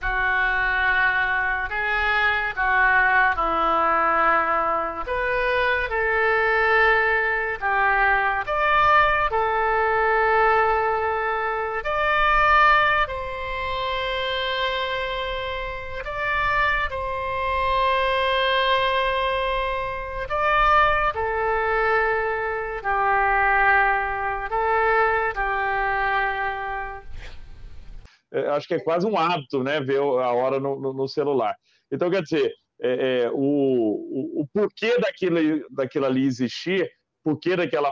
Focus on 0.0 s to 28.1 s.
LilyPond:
\new Staff \with { instrumentName = "oboe" } { \time 4/4 \tempo 4 = 71 fis'2 gis'4 fis'4 | e'2 b'4 a'4~ | a'4 g'4 d''4 a'4~ | a'2 d''4. c''8~ |
c''2. d''4 | c''1 | d''4 a'2 g'4~ | g'4 a'4 g'2 | }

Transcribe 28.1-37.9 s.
é, acho que é quase um hábito, né, ver a hora no, no, no celular. Então, quer dizer, é, é, o, o, o, porquê daquilo, daquilo ali existir, porquê daquela